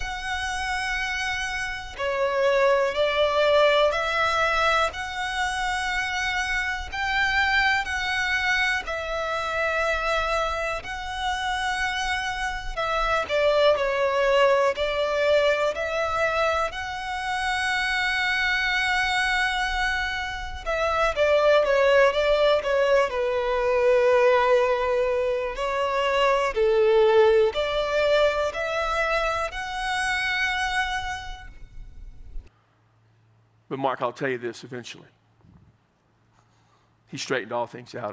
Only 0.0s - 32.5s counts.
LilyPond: \new Staff \with { instrumentName = "violin" } { \time 4/4 \tempo 4 = 61 fis''2 cis''4 d''4 | e''4 fis''2 g''4 | fis''4 e''2 fis''4~ | fis''4 e''8 d''8 cis''4 d''4 |
e''4 fis''2.~ | fis''4 e''8 d''8 cis''8 d''8 cis''8 b'8~ | b'2 cis''4 a'4 | d''4 e''4 fis''2 | }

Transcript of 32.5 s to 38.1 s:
But, Mark, I'll tell you this eventually. He straightened all things out.